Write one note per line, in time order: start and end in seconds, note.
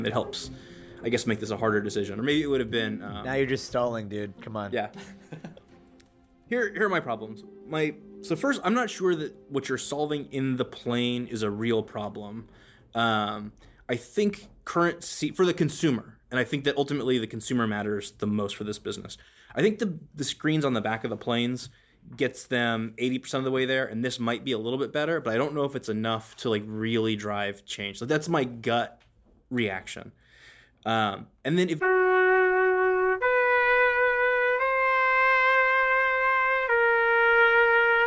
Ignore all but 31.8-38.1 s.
31.81 33.20 F#4
33.20 34.59 B4
34.59 36.68 C5
36.68 38.07 A#4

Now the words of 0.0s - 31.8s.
it helps, I guess, make this a harder decision, or maybe it would have been. Um, Now you're just stalling, dude. Come on. yeah. here, here are my problems. My so first, I'm not sure that what you're solving in the plane is a real problem. Um, I think current C- for the consumer, and I think that ultimately the consumer matters the most for this business. I think the the screens on the back of the planes gets them 80% of the way there and this might be a little bit better but i don't know if it's enough to like really drive change so that's my gut reaction um, and then if